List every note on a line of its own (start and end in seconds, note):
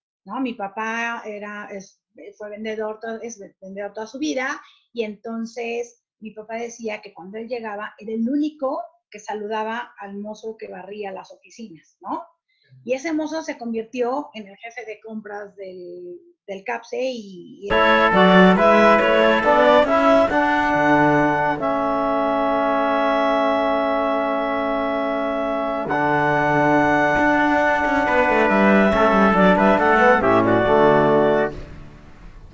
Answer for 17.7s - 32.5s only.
17.70 18.12 A3
17.70 18.13 E4
17.70 18.56 A4
17.70 18.12 C#5
18.12 18.55 F#3
18.12 18.57 F#4
18.12 18.56 D5
18.55 18.99 G#3
18.55 19.43 E4
18.55 19.21 B4
18.55 18.98 E5
18.98 19.43 A3
18.98 19.42 C#5
19.22 19.64 A4
19.43 19.83 B3
19.43 19.86 D4
19.43 19.86 D5
19.64 19.86 D5
19.83 20.26 C#4
19.83 20.30 E4
19.83 28.06 A4
19.83 20.29 E5
20.29 20.73 D4
20.29 21.58 D4
20.29 21.58 F#5
20.74 21.59 D3
21.58 25.86 A3
21.58 25.90 C#4
21.58 25.88 E5
25.86 27.15 D3
25.86 28.89 D4
25.86 28.47 F#5
27.18 27.83 D4
27.85 28.07 C#4
28.06 28.29 B3
28.06 28.92 B4
28.29 28.49 A3
28.48 28.92 G3
28.48 29.34 E5
28.89 29.11 A3
28.89 29.32 C#4
28.89 29.56 A4
29.11 29.32 G3
29.33 29.55 F#3
29.33 29.97 D4
29.33 29.57 D5
29.56 29.77 G3
29.56 29.78 B4
29.56 29.78 E5
29.78 30.21 A3
29.78 30.21 A4
29.78 30.21 F#5
29.99 30.20 B3
30.20 30.65 A2
30.20 30.63 C#4
30.20 30.43 G4
30.20 30.42 E5
30.43 31.54 F#4
30.43 31.51 D5
30.64 31.54 D3
30.64 31.50 A3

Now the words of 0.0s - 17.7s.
¿no? Mi papá era, es, fue vendedor, es vendedor toda su vida y entonces mi papá decía que cuando él llegaba era el único que saludaba al mozo que barría las oficinas, ¿no? Y ese mozo se convirtió en el jefe de compras del, del CAPSE y, y,